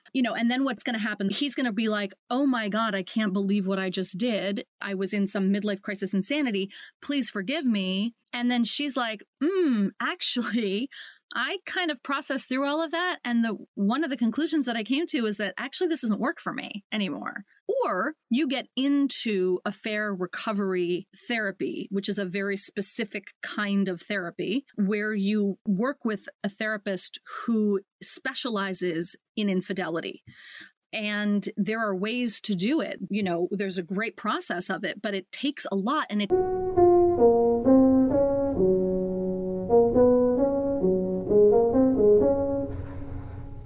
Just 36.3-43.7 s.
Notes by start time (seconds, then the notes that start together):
36.30 F#4
36.76 F4
37.17 A#3
37.64 C4
38.10 C#4
38.56 F#3
39.69 A#3
39.94 B3
40.37 C#4
40.80 F#3
41.28 G#3
41.51 A#3
41.72 C4
41.96 G#3
42.20 C#4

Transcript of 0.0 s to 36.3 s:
You know, and then what's going to happen? He's going to be like, oh my God, I can't believe what I just did. I was in some midlife crisis insanity. Please forgive me. And then she's like, hmm, actually, I kind of processed through all of that. And the one of the conclusions that I came to is that actually this doesn't work for me anymore. Or you get into affair recovery therapy, which is a very specific kind of therapy where you work with a therapist who specializes in infidelity. And there are ways to do it. You know, there's a great process of it, but it takes a lot and it